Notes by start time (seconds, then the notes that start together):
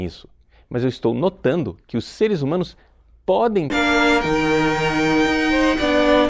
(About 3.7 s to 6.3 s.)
3.70 A#3 D4 A#4 F5
4.20 D#3 D#4 G5
5.25 D#4
5.50 C5
5.78 B3 D4 D5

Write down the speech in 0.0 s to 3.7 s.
isso, mas eu estou notando que os seres humanos podem